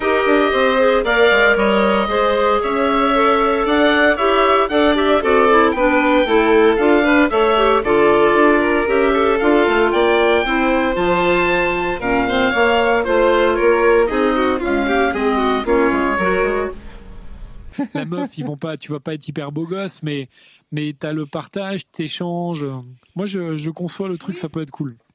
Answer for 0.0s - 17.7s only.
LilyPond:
<<
  \new Staff \with { instrumentName = "oboe" } { \time 4/4 \tempo 4 = 115 dis''2 f''4 dis''4~ | dis''4 e''2 fis''4 | e''4 fis''8 e''8 d''4 g''4~ | g''4 f''4 e''4 d''4~ |
d''4 e''4 f''4 g''4~ | g''4 a''2 f''4~ | f''4 c''4 cis''4 dis''4 | f''4 dis''4 cis''2 | }
  \new Staff \with { instrumentName = "violin" } { \time 4/4 ais'4 c''4 d''4 cis''4 | c''4 cis''2 d''4 | cis''4 d''4 a'4 b'4 | a'4. b'8 cis''4 a'4~ |
a'8 ais'4 a'4. d''4 | c''2. ais'8 c''8 | cis''4 c''4 ais'4 gis'8 fis'8 | f'8 g'8 gis'8 fis'8 f'4 ais'4 | }
  \new Staff \with { instrumentName = "clarinet" } { \time 4/4 g'4. gis'8 ais'2 | gis'2 a'2 | g'4 a'8 g'8 fis'8 e'8 d'4 | e'4 f'8 d'8 a'8 g'8 f'4~ |
f'4 g'4 f'2 | e'4 f'2 cis'8 c'8 | ais4 f'2 dis'4 | gis8 ais8 c'4 cis'4 fis'4 | }
  \new Staff \with { instrumentName = "bassoon" } { \time 4/4 dis'8 d'8 c'4 ais8 gis8 g4 | gis4 cis'2 d'4 | e'4 d'4 c'4 b4 | a4 d'4 a4 d4 |
d'4 cis'4 d'8 a8 ais4 | c'4 f2 ais,4 | ais4 a4 ais4 c'4 | cis'4 gis4 ais8 gis8 fis8 gis8 | }
>>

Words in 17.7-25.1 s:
la meuf, ils vont pas, tu vas pas être hyper beau gosse, mais mais t'as le partage, t'échanges. Moi, je, je conçois le truc, ça peut être cool.